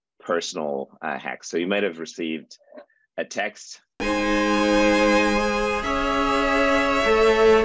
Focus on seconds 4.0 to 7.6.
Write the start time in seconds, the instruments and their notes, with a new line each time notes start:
4.00 cello G#3, viola D#4, violin C5 G#5
5.35 viola G#4
5.82 cello C#4, violin C#5 E5
7.04 cello A3, viola A4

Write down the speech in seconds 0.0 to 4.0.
personal hacks. So you might have received a text